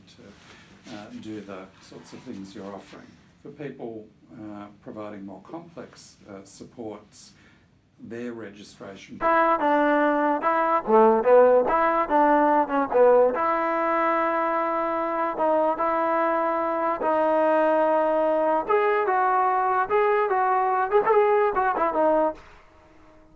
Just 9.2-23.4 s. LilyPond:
\new Staff \with { instrumentName = "trombone" } { \time 4/4 \tempo 4 = 146 e'4 d'2 e'4 | a4 b4 e'4 d'4~ | d'8 cis'8 b4 e'2~ | e'2. dis'4 |
e'2. dis'4~ | dis'2. gis'4 | fis'2 gis'4 fis'4~ | fis'8 gis'16 a'16 gis'4 fis'8 e'8 dis'4 | }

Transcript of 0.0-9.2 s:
to uh, do the sorts of things you're offering. For people uh, providing more complex uh, supports, their registration